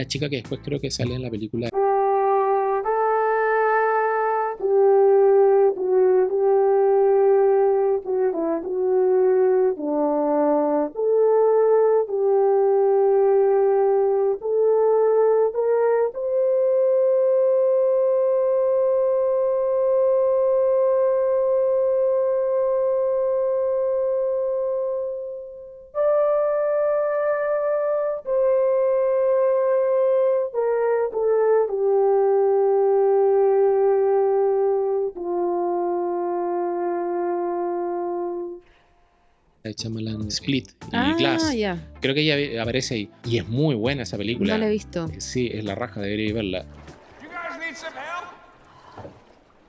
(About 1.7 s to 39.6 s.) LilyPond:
\new Staff \with { instrumentName = "horn" } { \time 4/4 \tempo 4 = 52 g'4 a'4. g'4 fis'8 | g'4. fis'16 e'16 fis'4 d'4 | a'4 g'2 a'4 | ais'8 c''2.~ c''8~ |
c''1~ | c''4 d''2 c''4~ | c''4 ais'8 a'8 g'2~ | g'4 f'2. | }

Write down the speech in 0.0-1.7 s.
la chica que después creo que sale en la película